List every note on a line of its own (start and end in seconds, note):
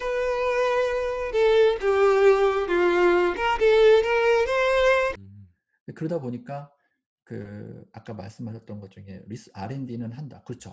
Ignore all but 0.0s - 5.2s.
0.00 1.32 B4
1.32 1.76 A4
1.80 2.67 G4
2.67 3.35 F4
3.36 3.58 A#4
3.59 4.03 A4
4.03 4.46 A#4
4.46 5.13 C5